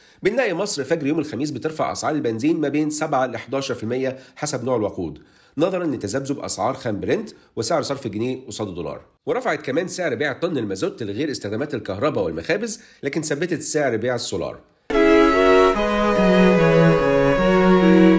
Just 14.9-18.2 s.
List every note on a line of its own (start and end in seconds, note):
14.90 15.72 C#4
14.90 15.32 E4
14.90 15.33 G#4
14.90 15.75 E5
15.32 15.73 F#4
15.32 15.74 A#4
15.74 16.15 G#3
15.74 17.38 G#4
15.74 17.37 B4
15.74 16.57 D#5
16.17 16.57 F#3
16.57 16.98 E3
16.57 18.19 C#5
16.99 17.37 C#3
17.37 18.19 F#3
17.37 17.81 F#4
17.37 18.19 A#4
17.81 18.19 E4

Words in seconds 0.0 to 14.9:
بنلاقي مصر فجر يوم الخميس بترفع أسعار البنزين ما بين 7 ل 11% حسب نوع الوقود نظرا لتذبذب أسعار خام برنت وسعر صرف الجنيه قصاد الدولار ورفعت كمان سعر بيع طن المازوت لغير استخدامات الكهرباء والمخابز لكن ثبتت سعر بيع السولار.